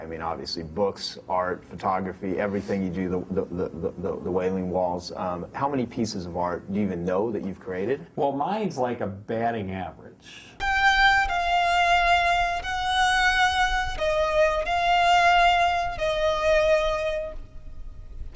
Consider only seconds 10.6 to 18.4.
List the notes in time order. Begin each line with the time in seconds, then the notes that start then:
10.60 G5
11.28 F5
12.62 F#5
13.97 D#5
14.65 F5
15.98 D#5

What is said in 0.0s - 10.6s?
I mean, obviously, books, art, photography, everything you do, the, the, the, the, the Whaling Walls. Um, how many pieces of art do you even know that you've created? Well, mine's like a batting average.